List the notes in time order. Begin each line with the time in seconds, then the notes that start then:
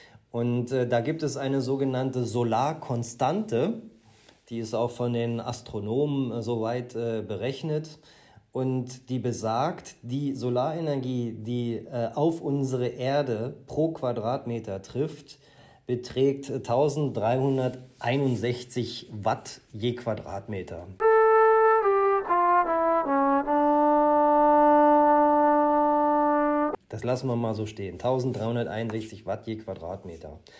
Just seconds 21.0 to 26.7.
21.00 A4
21.81 G4
22.28 F4
22.66 E4
23.05 C#4
23.44 D4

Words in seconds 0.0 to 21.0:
Und äh, da gibt es eine sogenannte Solarkonstante, die ist auch von den Astronomen äh, soweit äh, berechnet. Und die besagt, die Solarenergie, die äh, auf unsere Erde pro Quadratmeter trifft, beträgt 1361 Watt je Quadratmeter.